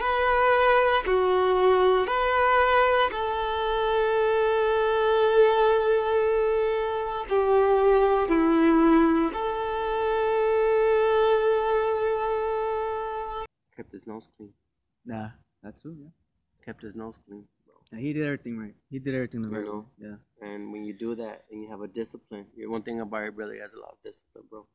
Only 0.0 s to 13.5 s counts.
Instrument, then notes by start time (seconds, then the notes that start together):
violin
0.00 B4
1.06 F#4
2.06 B4
3.11 A4
7.29 G4
8.28 E4
9.32 A4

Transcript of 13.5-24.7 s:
Kept his nose clean. nah, that's who, yeah. Kept his nose clean. Yeah, He did everything right. He did everything the right know. way. Yeah. And when you do that and you have a discipline, you one thing about your brother, he has a lot of discipline, bro.